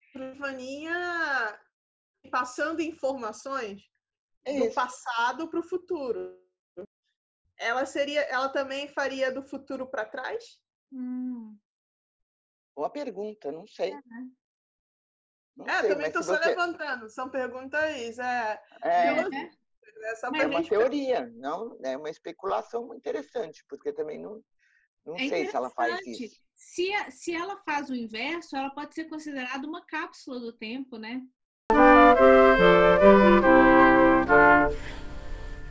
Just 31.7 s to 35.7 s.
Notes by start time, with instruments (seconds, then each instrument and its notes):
31.70 bassoon B3, clarinet D4, oboe D5
31.77 flute G5
31.94 flute F5
32.15 bassoon C4, clarinet G4, oboe C5, flute E5
32.56 bassoon F3, clarinet A4, flute D5
33.00 bassoon G3, clarinet G4, oboe B4
33.22 clarinet F4
33.41 bassoon C3, clarinet E4, oboe G4, flute C5
34.26 bassoon D3, clarinet D4, oboe F4, flute A4